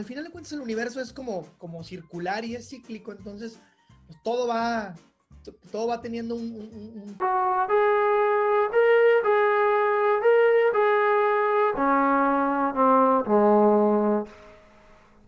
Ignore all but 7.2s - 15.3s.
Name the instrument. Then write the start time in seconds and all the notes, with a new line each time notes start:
trombone
7.20 F#4
7.69 G#4
8.72 A#4
9.23 G#4
10.21 A#4
10.73 G#4
11.76 C#4
12.74 C4
13.25 G#3